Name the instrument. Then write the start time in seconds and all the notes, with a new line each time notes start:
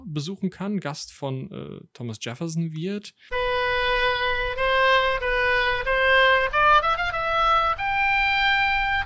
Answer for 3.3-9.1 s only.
oboe
3.31 B4
4.56 C5
5.20 B4
5.85 C5
6.52 D5
6.81 E5
6.96 F5
7.12 E5
7.78 G5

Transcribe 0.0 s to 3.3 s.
besuchen kann, Gast von äh, Thomas Jefferson wird,